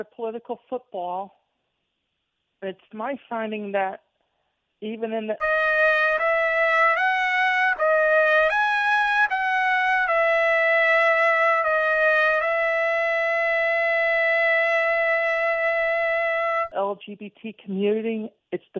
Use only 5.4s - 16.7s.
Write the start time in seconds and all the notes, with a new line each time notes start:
5.40 D#5
6.18 E5
6.96 F#5
7.78 D#5
8.49 G#5
9.30 F#5
10.07 E5
11.63 D#5
12.40 E5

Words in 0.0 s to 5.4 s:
a political football. It's my finding that even in the